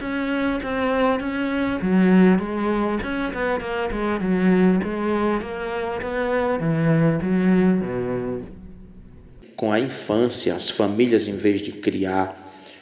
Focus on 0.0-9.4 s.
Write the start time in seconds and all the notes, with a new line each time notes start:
0.00 C#4
0.62 C4
1.19 C#4
1.81 F#3
2.38 G#3
3.02 C#4
3.33 B3
3.60 A#3
3.91 G#3
4.20 F#3
4.83 G#3
5.41 A#3
6.01 B3
6.59 E3
7.21 F#3
7.81 B2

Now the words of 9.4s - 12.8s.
com a infância, as famílias em vez de criar